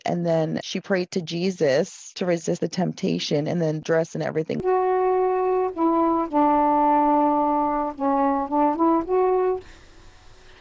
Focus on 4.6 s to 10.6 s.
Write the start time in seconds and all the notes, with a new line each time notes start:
4.60 F#4
5.72 E4
6.28 D4
7.95 C#4
8.48 D4
8.75 E4
9.05 F#4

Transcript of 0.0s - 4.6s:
And then she prayed to Jesus to resist the temptation and then dress and everything